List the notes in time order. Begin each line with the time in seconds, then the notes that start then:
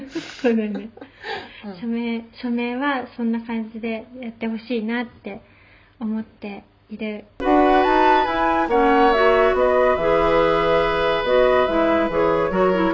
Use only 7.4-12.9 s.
7.40 D4 F#4 B4 F#5
7.83 D#4 A5
8.24 E4 G#5
8.67 A#3 C#4 C#5 F#5
9.12 F#4 E5
9.53 B3 B4 D#5
9.96 E3 G#4 E5
11.23 B3 F#4 D#5
11.66 G#3 E4 E5
12.09 E3 G#4 C#5
12.50 F#3 F#4 A#4
12.73 E4